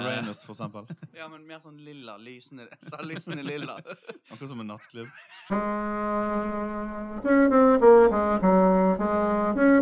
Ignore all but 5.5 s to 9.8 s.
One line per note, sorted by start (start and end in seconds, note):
5.50 7.21 G#3
7.23 7.50 C#4
7.50 7.78 C4
7.80 8.09 A#3
8.10 8.39 G#3
8.41 8.98 F#3
8.98 9.54 G#3
9.54 9.82 C#4